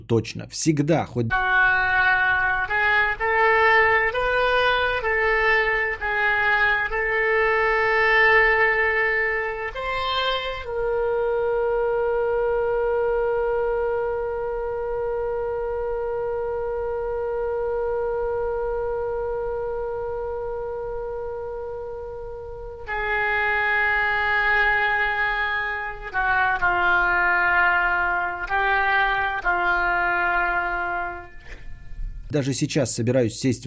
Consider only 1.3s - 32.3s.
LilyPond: \new Staff \with { instrumentName = "oboe" } { \time 4/4 \tempo 4 = 64 fis'4. gis'8 a'4 b'4 | a'4 gis'4 a'2~ | a'4 c''4 ais'2~ | ais'1~ |
ais'1~ | ais'2. gis'4~ | gis'2~ gis'8 fis'8 f'4~ | f'4 g'4 f'2 | }